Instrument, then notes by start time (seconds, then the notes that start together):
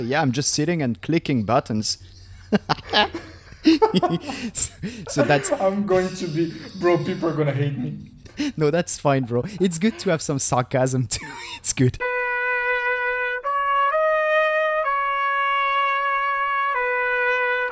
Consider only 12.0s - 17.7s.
trumpet
12.00 B4
13.43 C#5
13.91 D#5
14.84 C#5
16.74 B4